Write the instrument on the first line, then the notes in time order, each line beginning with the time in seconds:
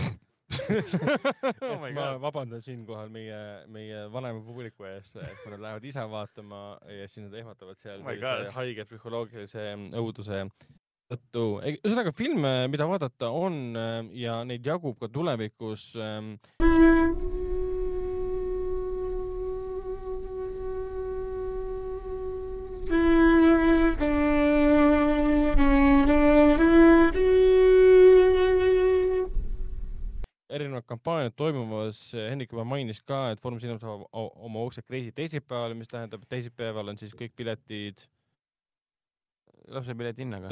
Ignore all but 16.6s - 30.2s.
viola
16.60 E4
17.13 F#4
22.90 E4
23.99 D4
25.57 C#4
26.07 D4
26.58 E4
27.14 F#4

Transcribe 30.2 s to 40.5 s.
erinevad kampaaniad toimumas, Hendrik juba mainis ka, et Foorum Cinema saab oma uksed Kreisi teisipäeval, mis tähendab, et teisipäeval on siis kõik piletid lapsepileti hinnaga.